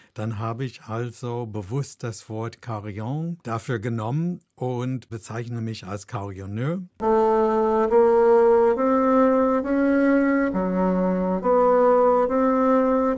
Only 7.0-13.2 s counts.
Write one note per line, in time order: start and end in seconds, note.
7.00 7.88 A3
7.89 8.75 A#3
8.75 9.62 C4
9.62 10.51 C#4
10.53 11.41 F#3
11.41 12.27 B3
12.27 13.16 C4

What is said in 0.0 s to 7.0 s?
dann habe ich also bewusst das Wort Carillon dafür genommen und bezeichne mich als Carillonneur,